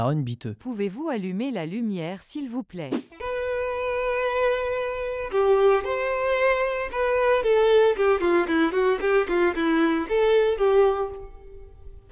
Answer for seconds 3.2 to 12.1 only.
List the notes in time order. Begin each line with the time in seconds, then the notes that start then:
3.20 B4
5.31 G4
5.84 C5
6.92 B4
7.43 A4
7.96 G4
8.20 F4
8.47 E4
8.72 F#4
9.00 G4
9.28 F4
9.55 E4
10.08 A4
10.57 G4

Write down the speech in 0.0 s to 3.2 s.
bitte Pouvez-vous allumer la lumière, s'il vous plaît?